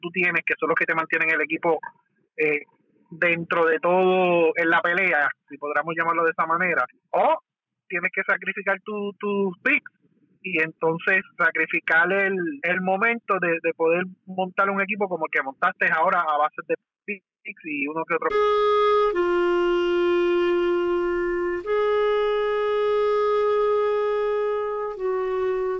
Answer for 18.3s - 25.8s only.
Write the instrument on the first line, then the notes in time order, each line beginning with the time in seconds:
clarinet
18.30 G#4
19.12 F4
21.64 G#4
24.96 F#4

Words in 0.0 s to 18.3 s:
tú tienes, que son los que te mantienen el equipo eh, dentro de todo en la pelea, si podríamos llamarlo de esa manera, o tienes que sacrificar tus tu picks y entonces sacrificar el, el momento de, de poder montar un equipo como el que montaste ahora a base de picks y uno que otro